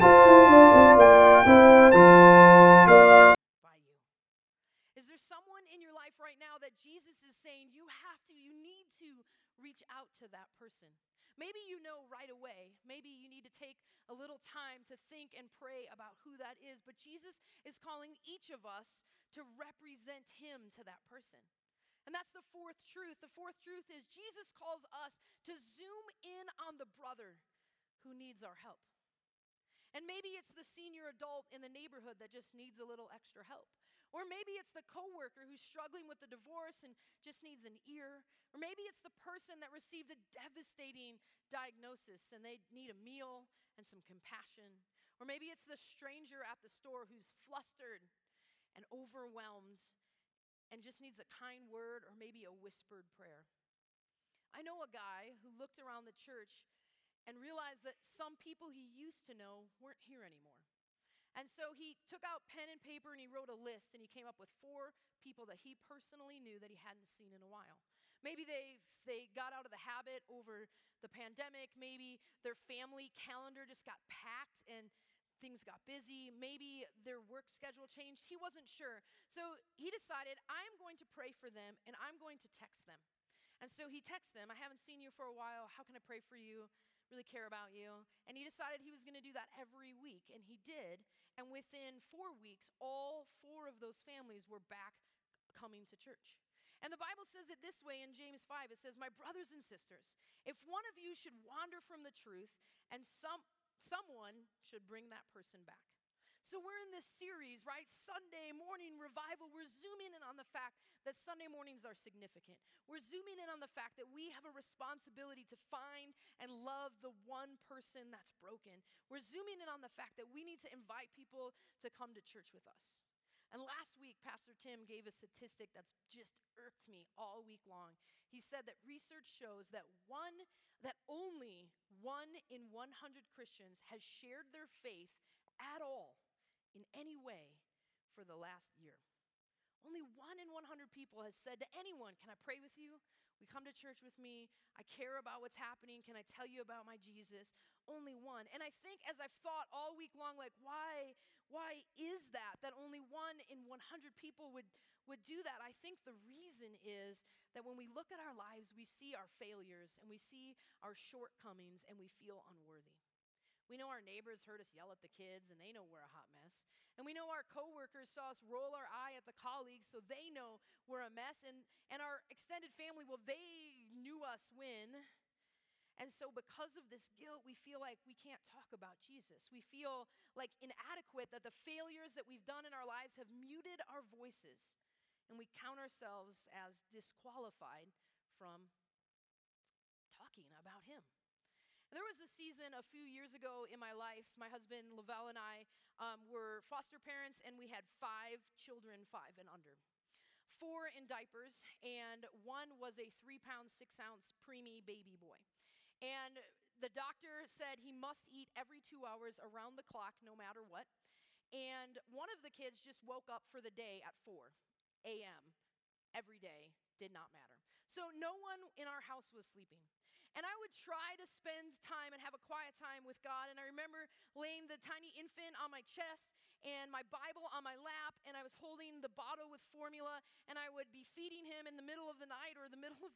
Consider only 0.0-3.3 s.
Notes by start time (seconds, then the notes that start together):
0.00 F4 C5 A5
0.25 E4
0.46 D4 D5
0.73 C4
0.96 A#3 G5
1.45 C4 E4 C5
1.91 F3 F4 A5
2.87 A#3 D5 F5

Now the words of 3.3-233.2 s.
by you? Is there someone in your life right now that Jesus is saying you have to, you need to reach out to that person? Maybe you know right away. Maybe you need to take a little time to think and pray about who that is. But Jesus is calling each of us to represent him to that person. And that's the fourth truth. The fourth truth is Jesus calls us to zoom in on the brother who needs our help. And maybe it's the senior adult in the neighborhood that just needs a little extra help. Or maybe it's the coworker who's struggling with the divorce and just needs an ear. Or maybe it's the person that received a devastating diagnosis and they need a meal and some compassion. Or maybe it's the stranger at the store who's flustered and overwhelmed and just needs a kind word or maybe a whispered prayer. I know a guy who looked around the church and realized that some people he used to know weren't here anymore. And so he took out pen and paper and he wrote a list and he came up with four people that he personally knew that he hadn't seen in a while. Maybe they they got out of the habit over the pandemic, maybe their family calendar just got packed and things got busy, maybe their work schedule changed. He wasn't sure. So he decided, I'm going to pray for them and I'm going to text them. And so he texts them, I haven't seen you for a while. How can I pray for you? Really care about you. And he decided he was going to do that every week, and he did. And within four weeks, all four of those families were back coming to church. And the Bible says it this way in James 5 it says, My brothers and sisters, if one of you should wander from the truth, and some, someone should bring that person back. So, we're in this series, right? Sunday morning revival. We're zooming in on the fact that Sunday mornings are significant. We're zooming in on the fact that we have a responsibility to find and love the one person that's broken. We're zooming in on the fact that we need to invite people to come to church with us. And last week, Pastor Tim gave a statistic that's just irked me all week long. He said that research shows that one, that only one in 100 Christians has shared their faith at all in any way for the last year. Only one in 100 people has said to anyone, Can I pray with you? We come to church with me. I care about what's happening. Can I tell you about my Jesus? Only one. And I think as I've thought all week long, like, why, why is that? That only one in 100 people would, would do that. I think the reason is that when we look at our lives, we see our failures and we see our shortcomings and we feel unworthy. We know our neighbors heard us yell at the kids and they know we're a hot mess. And we know our coworkers saw us roll our eye at the colleagues so they know we're a mess. And, and our extended family, well, they knew us when. And so, because of this guilt, we feel like we can't talk about Jesus. We feel like inadequate, that the failures that we've done in our lives have muted our voices. And we count ourselves as disqualified from talking about Him. There was a season a few years ago in my life. My husband, Lavelle, and I um, were foster parents, and we had five children, five and under. Four in diapers, and one was a three pound, six ounce preemie baby boy. And the doctor said he must eat every two hours around the clock, no matter what. And one of the kids just woke up for the day at 4 a.m. every day did not matter. So no one in our house was sleeping. And I would try to spend time and have a quiet time with God. And I remember laying the tiny infant on my chest and my Bible on my lap, and I was holding the bottle with formula, and I would be feeding him in the middle of the night or the middle of